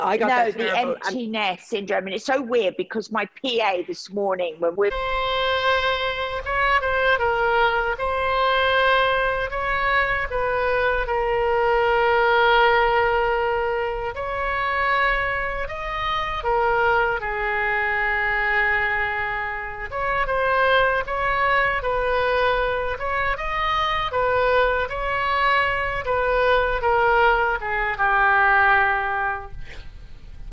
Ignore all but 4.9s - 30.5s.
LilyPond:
\new Staff \with { instrumentName = "oboe" } { \time 4/4 \tempo 4 = 78 c''2 cis''8 c''8 ais'4 | c''2 cis''4 b'4 | ais'1 | cis''2 dis''4 ais'4 |
gis'2.~ gis'8 cis''8 | c''4 cis''4 b'4. cis''8 | dis''4 b'4 cis''4. b'8~ | b'8 ais'4 gis'8 g'2 | }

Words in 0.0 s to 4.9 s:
I got no, the terrible. and- empty nest syndrome, and it's so weird because my PA this morning, when we